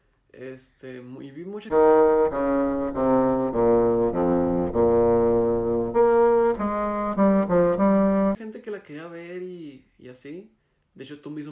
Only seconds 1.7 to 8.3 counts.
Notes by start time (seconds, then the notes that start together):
1.70 D#3
2.30 C#3
2.93 C3
3.52 A#2
4.12 F2
4.72 A#2
5.93 A#3
6.58 G#3
7.15 G3
7.48 F3
7.77 G3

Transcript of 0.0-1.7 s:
Este, y vi mucha